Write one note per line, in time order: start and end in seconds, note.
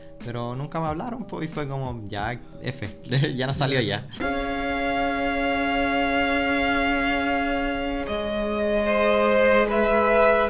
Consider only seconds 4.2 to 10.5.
4.20 8.07 C#4
4.20 10.49 G#4
4.20 8.86 C#5
4.20 8.05 F5
8.07 10.50 G#3
8.07 9.69 D#5
8.86 9.67 C5
9.68 10.49 B4
9.68 10.50 E5